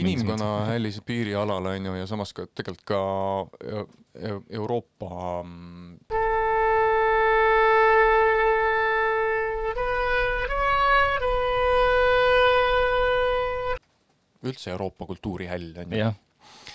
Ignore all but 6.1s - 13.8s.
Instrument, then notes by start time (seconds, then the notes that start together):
oboe
6.10 A4
9.75 B4
10.48 C#5
11.20 B4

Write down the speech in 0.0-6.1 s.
inimkonna hällis piirialal on ju ja samas ka tegelikult ka Eu- Eu- Euroopa,